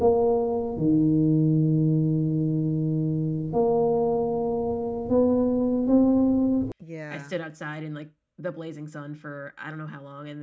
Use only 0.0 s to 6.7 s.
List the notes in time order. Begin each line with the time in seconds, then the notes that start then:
0.00 A#3
0.77 D#3
3.52 A#3
5.09 B3
5.87 C4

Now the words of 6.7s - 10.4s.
yeah. I stood outside in like the blazing sun for I don't know how long, and